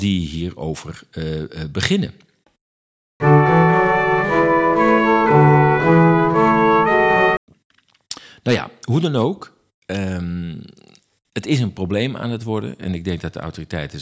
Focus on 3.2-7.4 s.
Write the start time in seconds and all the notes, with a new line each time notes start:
3.20 D3 F#4 A4 D5
3.47 E3
3.71 F#3
4.22 G#3 E4 B4
4.75 A3 C#5
5.01 A4
5.26 D3 F#4 B4
5.80 E3 E4 G#4
6.32 A3 A4 C#5
6.85 G#3 F#4 D#5
7.12 F#3